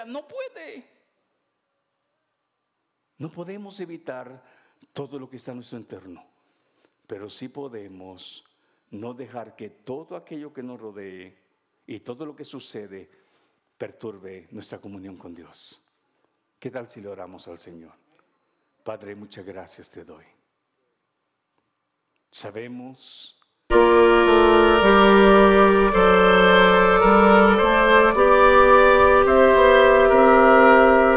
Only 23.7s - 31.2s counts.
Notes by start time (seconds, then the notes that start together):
23.70 A#3 F4 A#4 D5
24.26 A3
24.81 G3 G4
25.91 F#3 A4 C5
27.00 G3 A#4
27.57 A3 C5
28.14 B3 G4 D5
29.25 C4 C5 E5
29.54 B3
30.08 C4 A#4